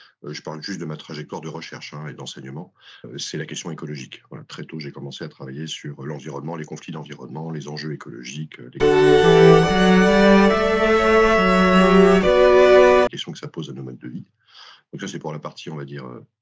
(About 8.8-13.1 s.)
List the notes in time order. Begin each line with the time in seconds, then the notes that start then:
8.80 D3 F#4 A4 F#5
9.22 E3 G4
9.62 A4 D5
9.69 F#3
10.06 G3
10.49 A3 E5
10.96 C#5
11.36 F#3
11.79 G4
12.19 B3 F#4 B4 D5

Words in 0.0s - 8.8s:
euh, je parle juste de ma trajectoire de recherche hein, et d'enseignement, euh, c'est la question écologique. très tôt, j'ai commencé à travailler sur l'environnement, les conflits d'environnement, les enjeux écologiques, les